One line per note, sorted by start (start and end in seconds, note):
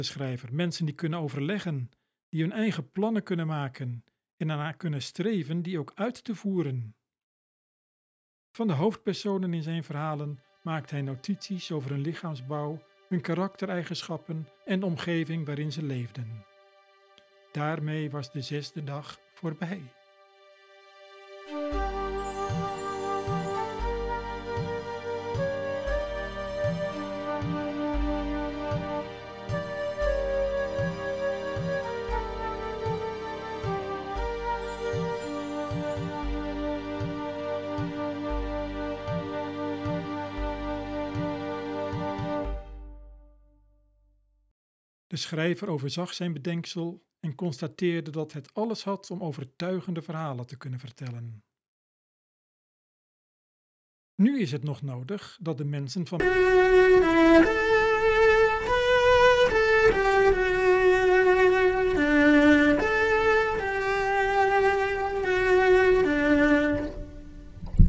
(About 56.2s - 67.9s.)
56.20 57.01 F#4
57.01 57.43 E4
57.43 58.67 A4
58.67 59.49 B4
59.49 59.90 A4
59.91 60.32 G4
60.32 61.96 F#4
61.96 62.78 D4
62.79 63.59 A4
63.59 65.24 G4
65.24 66.04 F#4
66.04 66.86 D4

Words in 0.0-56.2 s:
schrijver, mensen die kunnen overleggen, die hun eigen plannen kunnen maken en daarna kunnen streven die ook uit te voeren. Van de hoofdpersonen in zijn verhalen maakt hij notities over hun lichaamsbouw, hun karaktereigenschappen en de omgeving waarin ze leefden. Daarmee was de zesde dag voorbij. Schrijver overzag zijn bedenksel en constateerde dat het alles had om overtuigende verhalen te kunnen vertellen. Nu is het nog nodig dat de mensen van